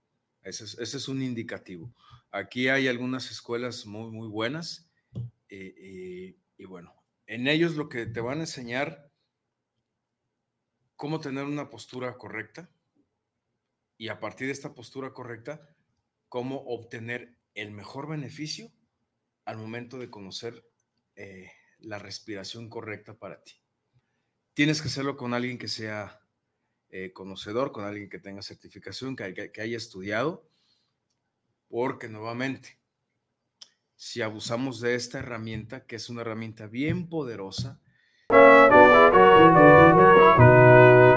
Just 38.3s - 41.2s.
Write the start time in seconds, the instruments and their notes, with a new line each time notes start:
38.30 tuba A#3, trombone C#4, horn C#5, trumpet E5
38.69 tuba B3, trombone D4, horn F#4, trumpet D5
38.92 trombone E4, horn G#4
39.11 tuba F#3, trombone F#4, horn A#4, trumpet C#5
39.35 tuba E3
39.54 tuba D3, horn B4, trumpet D5
39.76 tuba E3
39.93 tuba F#3, horn A#4, trumpet C#5
40.17 trombone E4
40.34 tuba B2, trombone D#4, horn F#4, trumpet B4